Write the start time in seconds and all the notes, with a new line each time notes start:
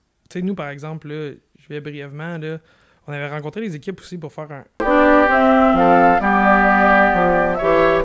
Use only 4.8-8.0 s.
4.80 B3 D4 G4 D5
5.26 C4 E5
5.73 F3 A4 F5
6.20 G3 B3 G4 D5
7.13 F3
7.53 C#5 E5
7.60 E3 G4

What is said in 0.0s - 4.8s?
tu sais, nous, par exemple, là, je vais brièvement, là, on avait rencontré les équipes aussi pour faire un,